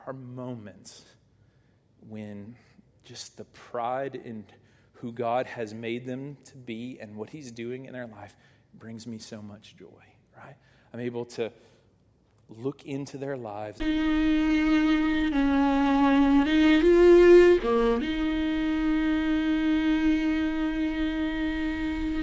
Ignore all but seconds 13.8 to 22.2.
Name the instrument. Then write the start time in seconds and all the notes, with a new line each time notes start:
viola
13.80 D#4
15.32 C#4
16.45 D#4
16.82 F4
17.63 A#3
18.01 D#4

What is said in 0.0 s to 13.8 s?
are moments when just the pride in who God has made them to be and what He's doing in their life brings me so much joy, right? I'm able to look into their lives